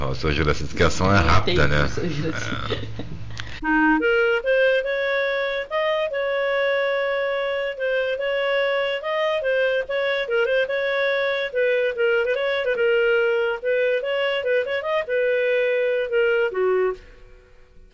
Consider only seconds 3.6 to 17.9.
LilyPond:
\new Staff \with { instrumentName = "clarinet" } { \time 4/4 \tempo 4 = 144 dis'4 ais'4 c''4 cis''4~ | cis''4 dis''4 cis''2~ | cis''2 c''4 cis''4~ | cis''4 dis''4 c''4 cis''4 |
ais'8 c''8 cis''2 b'4 | ais'8. b'16 cis''8. b'16 ais'2 | b'4 cis''4 b'8 cis''8 dis''8 b'8~ | b'2 ais'4 fis'4 | }